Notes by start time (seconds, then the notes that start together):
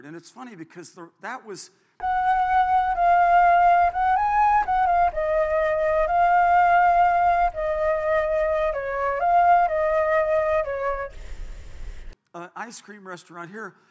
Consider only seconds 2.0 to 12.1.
2.00 F#5
2.94 F5
3.93 F#5
4.16 G#5
4.65 F#5
4.86 F5
5.12 D#5
6.07 F5
7.53 D#5
8.73 C#5
9.20 F5
9.68 D#5
10.64 C#5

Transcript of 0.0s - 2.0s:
And it's funny because the, that was